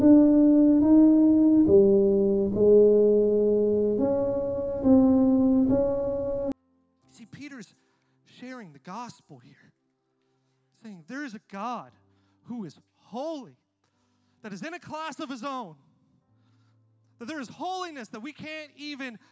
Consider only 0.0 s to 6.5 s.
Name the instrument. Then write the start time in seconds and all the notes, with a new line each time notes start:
tuba
0.00 D4
0.81 D#4
1.67 G3
2.54 G#3
3.98 C#4
4.83 C4
5.69 C#4